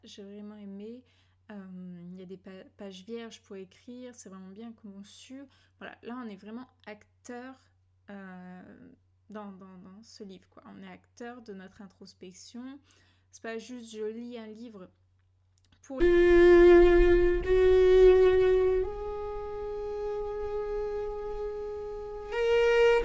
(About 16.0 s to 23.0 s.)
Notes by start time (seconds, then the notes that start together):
16.00 F4
17.44 F#4
18.83 G#4
22.32 A#4